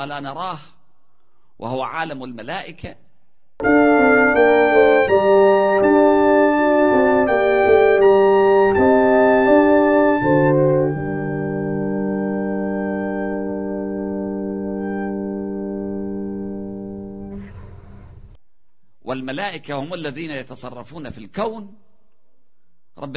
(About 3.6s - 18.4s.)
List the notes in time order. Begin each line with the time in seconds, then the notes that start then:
3.60 D4 A4 F5
3.97 C4
4.34 A#3 A#4 G5
4.70 A3 C5
5.07 G3 G4 D5 A#5
5.81 D4 A5
6.58 F#4
6.92 C4
7.26 A#3 G4 G5
7.65 A3
7.98 G3 A#5
8.74 C4 D#5 A5
9.46 D4 D5
10.21 D3 F#4 C5
10.55 G5
10.91 G3 D4 A#4